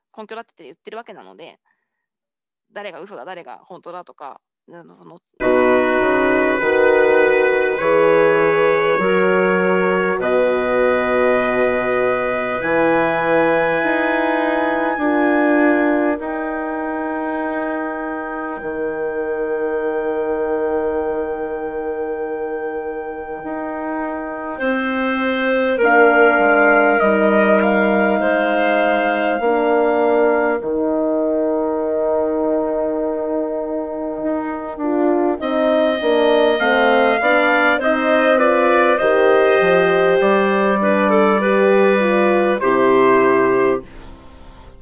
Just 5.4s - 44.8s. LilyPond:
<<
  \new Staff \with { instrumentName = "trumpet" } { \time 4/4 \tempo 4 = 50 b'2 cis''2 | dis''2 gis''2~ | gis''4 g''2.~ | g''1~ |
g''4 f''4 dis''8 f''4.~ | f''4 g''2.~ | g''2 f''4 dis''8 d''8 | dis''4 d''2 c''4 | }
  \new Staff \with { instrumentName = "clarinet" } { \time 4/4 fis'4 b'2 ais'4 | b'1 | ais'1~ | ais'1 |
c''4 ais'2 c''4 | ais'1~ | ais'4 dis''4. d''8 c''8 b'8 | c''4. b'16 a'16 b'4 g'4 | }
  \new Staff \with { instrumentName = "horn" } { \time 4/4 dis'4 fis'4 gis'4 fis'4~ | fis'2 e'2 | f'4 dis'2.~ | dis'1~ |
dis'4 d'4 dis'2 | d'4 dis'2.~ | dis'8 f'8 dis'8 d'8 c'8 d'8 dis'8 f'8 | g'4. d'8 g'8 f'8 e'4 | }
  \new Staff \with { instrumentName = "bassoon" } { \time 4/4 b,8 cis8 dis4 e4 fis4 | b,2 e4 dis'4 | d'4 dis'2 dis4~ | dis2. dis'4 |
c'4 ais8 gis8 g4 gis4 | ais4 dis2. | dis'8 d'8 c'8 ais8 a8 b8 c'4 | dis8 f8 g2 c4 | }
>>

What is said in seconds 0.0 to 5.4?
根拠立てて言ってるわけなので、誰が嘘だ、誰が本当だとか、その